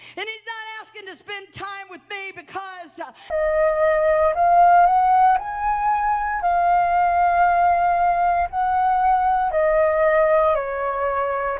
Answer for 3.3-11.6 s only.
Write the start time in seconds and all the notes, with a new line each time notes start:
3.30 D#5
4.34 F5
4.86 F#5
5.38 G#5
6.41 F5
8.50 F#5
9.51 D#5
10.55 C#5